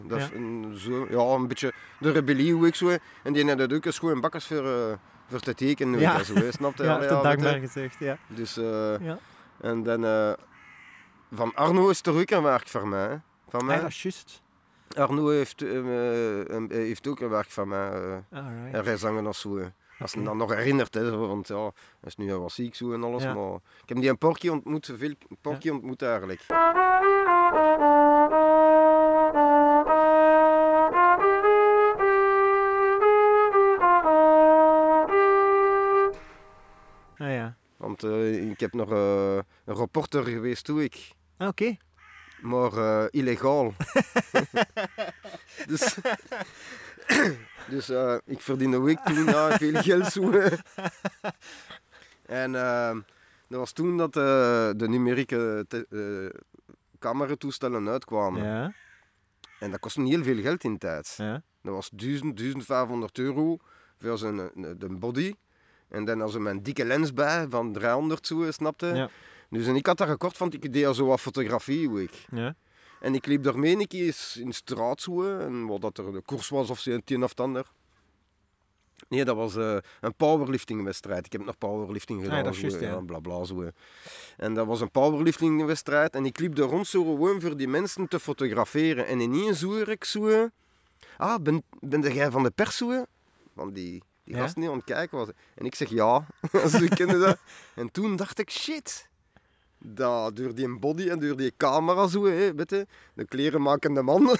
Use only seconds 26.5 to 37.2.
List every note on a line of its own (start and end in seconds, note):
26.50 26.75 E4
26.75 27.01 F#4
27.01 27.26 G4
27.26 27.52 F4
27.54 27.79 D#4
27.79 28.30 D4
28.30 29.33 D#4
29.33 29.85 D4
29.87 30.92 D#4
30.92 31.18 F4
31.20 31.43 G4
31.43 31.95 G#4
31.99 33.00 G4
33.00 33.51 G#4
33.51 33.77 G4
33.80 34.03 F4
34.03 35.08 D#4
35.08 36.12 G4